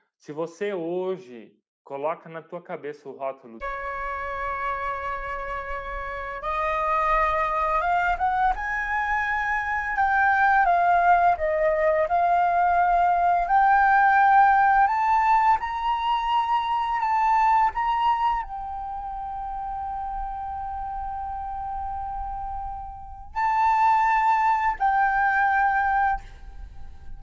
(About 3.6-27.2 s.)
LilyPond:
\new Staff \with { instrumentName = "flute" } { \time 4/4 \tempo 4 = 85 cis''1 | dis''2 f''8 fis''8 gis''4~ | gis''4 g''4 f''4 dis''4 | f''2 g''2 |
a''4 ais''2 a''4 | ais''4 g''2.~ | g''1 | a''2 g''2 | }